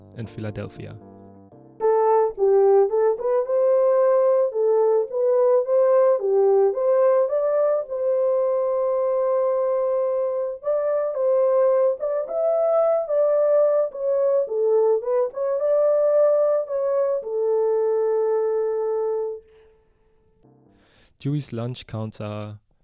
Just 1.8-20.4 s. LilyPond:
\new Staff \with { instrumentName = "horn" } { \time 4/4 \tempo 4 = 109 a'4 g'4 a'8 b'8 c''4~ | c''4 a'4 b'4 c''4 | g'4 c''4 d''4 c''4~ | c''1 |
d''4 c''4. d''8 e''4~ | e''8 d''4. cis''4 a'4 | b'8 cis''8 d''2 cis''4 | a'1 | }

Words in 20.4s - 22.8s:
Dewey's Lunch Counter